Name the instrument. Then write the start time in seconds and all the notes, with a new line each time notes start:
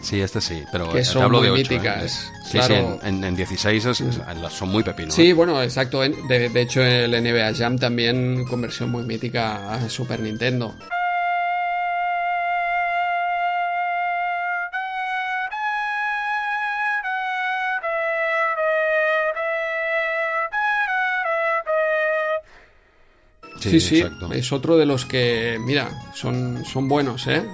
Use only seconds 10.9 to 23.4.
trumpet
10.90 F5
14.72 F#5
15.50 G#5
17.03 F#5
17.82 E5
18.56 D#5
19.35 E5
20.51 G#5
20.87 F#5
21.24 E5
21.66 D#5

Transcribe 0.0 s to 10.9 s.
Sí, este sí, pero que eh, son hablo muy de 8. míticas, claro. en, en- en 16 es- son muy pepinos. Sí, bueno, exacto. De, de hecho, el NBA Jam también conversión muy mítica a Super Nintendo.